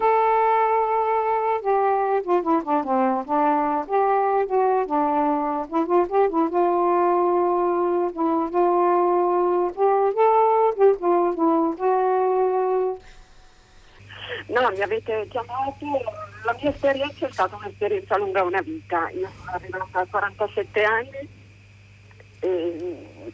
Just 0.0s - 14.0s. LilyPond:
\new Staff \with { instrumentName = "saxophone" } { \time 4/4 \tempo 4 = 148 a'1 | g'4. f'8 e'8 d'8 c'4 | d'4. g'4. fis'4 | d'2 e'8 f'8 g'8 e'8 |
f'1 | e'4 f'2. | g'4 a'4. g'8 f'4 | e'4 fis'2. | }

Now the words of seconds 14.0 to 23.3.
No, mi avete chiamato, la mia esperienza è stata un'esperienza lunga una vita. Io sono arrivata a 47 anni e